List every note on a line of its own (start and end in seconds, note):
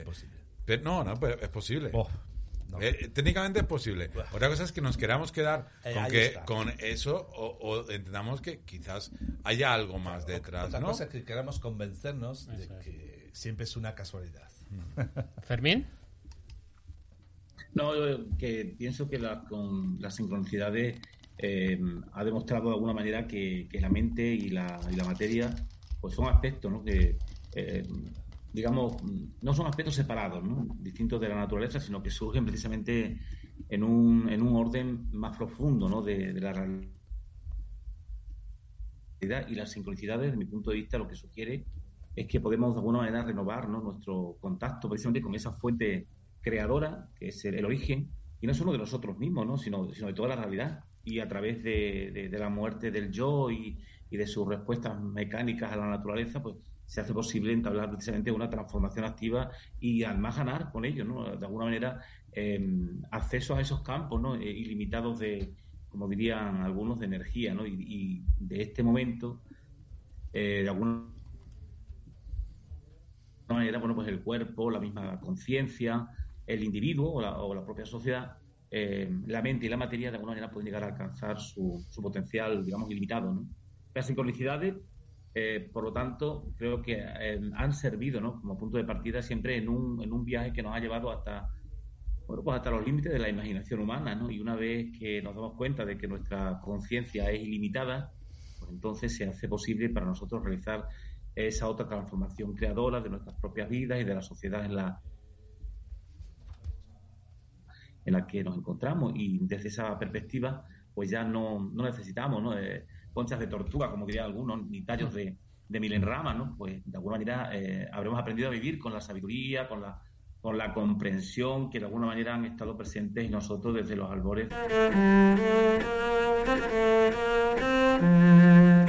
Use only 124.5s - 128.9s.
124.50 124.70 A#3
124.70 124.91 A3
124.93 125.37 G3
125.37 125.80 A3
125.81 126.46 A#3
126.46 126.57 C4
126.58 126.69 A#3
126.69 127.12 A3
127.12 127.56 A#3
127.60 128.00 C4
128.00 128.87 F3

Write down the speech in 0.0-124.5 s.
Imposible. Pero, no, no, pero es posible. Oh, no. Eh, técnicamente es posible. Otra cosa es que nos queramos quedar Eh, con que está. con eso o, o entendamos que quizás haya algo más detrás, Otra ¿no? cosa es que queramos convencernos de Eso es. que siempre es una casualidad. Fermín. No, yo que pienso que la, con las sincronicidades eh, ha demostrado de alguna manera que, que la mente y la, y la materia pues son aspectos ¿no? que, eh, digamos, no son aspectos separados, distintos de la naturaleza, sino que surgen precisamente en un, en un orden más profundo ¿no? de, de la realidad. Y las sincronicidades, desde mi punto de vista, lo que sugiere es que podemos de alguna manera renovar ¿no? nuestro contacto precisamente con esa fuente creadora, que es el, origen, y no solo de nosotros mismos, ¿no? sino, sino de toda la realidad. Y a través de, de- de la muerte del yo y, y de sus respuestas mecánicas a la naturaleza, pues se hace posible entablar precisamente una transformación activa y además ganar con ello, ¿no? De alguna manera, eh, acceso a esos campos, ¿no? Eh, ilimitados de, como dirían algunos, de energía, ¿no? Y, de este momento, eh, de alguna manera, bueno, pues el cuerpo, la misma conciencia, el individuo o la, propia sociedad, eh, la mente y la materia de alguna manera pueden llegar a alcanzar su, su potencial, digamos, ilimitado, ¿no? Las sincronicidades, eh, por lo tanto, creo que eh, han servido, ¿no? Como punto de partida siempre en un, en un viaje que nos ha llevado hasta, bueno, pues hasta los límites de la imaginación humana, ¿no? Y una vez que nos damos cuenta de que nuestra conciencia es ilimitada, pues entonces se hace posible para nosotros realizar esa otra transformación creadora de nuestras propias vidas y de la sociedad en la en la que nos encontramos y desde esa perspectiva pues ya no, no necesitamos ¿no? Eh, conchas de tortuga como dirían algunos ni tallos de, de milenrama ¿no? pues de alguna manera eh, habremos aprendido a vivir con la sabiduría con la con la comprensión que de alguna manera han estado presentes en nosotros desde los albores